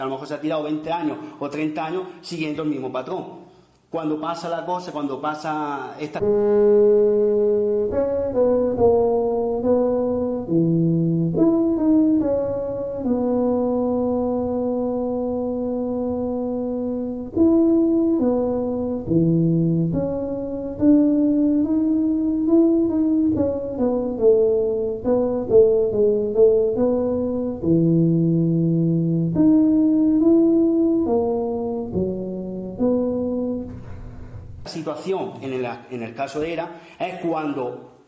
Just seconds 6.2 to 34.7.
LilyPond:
\new Staff \with { instrumentName = "tuba" } { \time 4/4 \tempo 4 = 70 gis2 cis'8 b8 ais4 | b4 e4 e'8 dis'8 cis'4 | b1~ | b4 e'4 b4 e4 |
cis'4 d'4 dis'4 e'8 dis'8 | cis'8 b8 a4 b8 a8 gis8 a8 | b4 e2 dis'4 | e'4 ais4 fis4 b4 | }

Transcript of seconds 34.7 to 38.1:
situación, en el, en el caso de ERA, es cuando